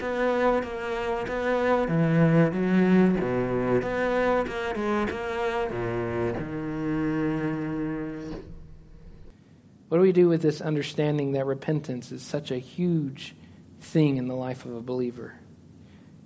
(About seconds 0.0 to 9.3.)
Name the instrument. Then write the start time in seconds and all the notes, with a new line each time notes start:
cello
0.00 B3
0.62 A#3
1.27 B3
1.88 E3
2.52 F#3
3.21 B2
3.82 B3
4.47 A#3
4.75 G#3
5.10 A#3
5.70 A#2
6.39 D#3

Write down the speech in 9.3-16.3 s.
What do we do with this understanding that repentance is such a huge thing in the life of a believer?